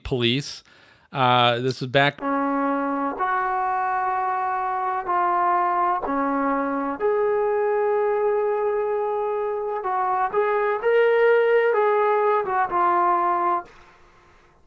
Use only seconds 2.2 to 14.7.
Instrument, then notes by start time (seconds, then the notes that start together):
trombone
2.20 C#4
3.18 F#4
5.05 F4
6.06 C#4
6.99 G#4
9.83 F#4
10.32 G#4
10.82 A#4
11.73 G#4
12.45 F#4
12.69 F4